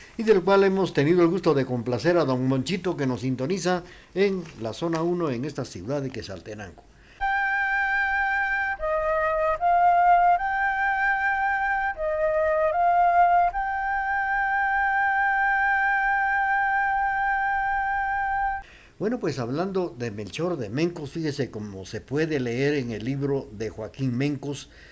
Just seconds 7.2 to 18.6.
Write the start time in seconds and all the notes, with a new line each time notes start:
7.20 G5
8.78 D#5
9.59 F5
10.37 G5
11.95 D#5
12.72 F5
13.52 G5